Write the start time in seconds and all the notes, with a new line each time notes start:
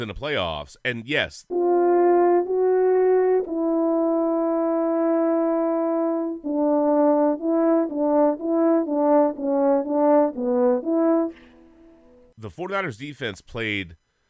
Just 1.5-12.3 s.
1.50 F4
2.45 F#4
3.46 E4
6.43 D4
7.39 E4
7.89 D4
8.39 E4
8.86 D4
9.36 C#4
9.84 D4
10.35 B3
10.82 E4